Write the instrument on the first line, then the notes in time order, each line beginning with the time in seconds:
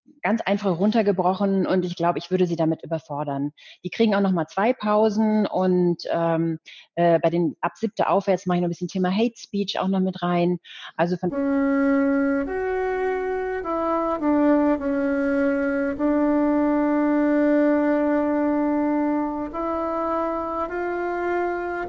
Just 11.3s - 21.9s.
bassoon
11.30 C#4
12.46 F#4
13.63 E4
14.19 D4
14.78 C#4
15.97 D4
19.52 E4
20.69 F4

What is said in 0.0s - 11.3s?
ganz einfach runtergebrochen und ich glaube, ich würde sie damit überfordern. Die kriegen auch noch mal zwei Pausen und ähm, äh, bei den ab siebte aufwärts mache ich noch ein bisschen Thema Hate Speech auch noch mit rein. Also von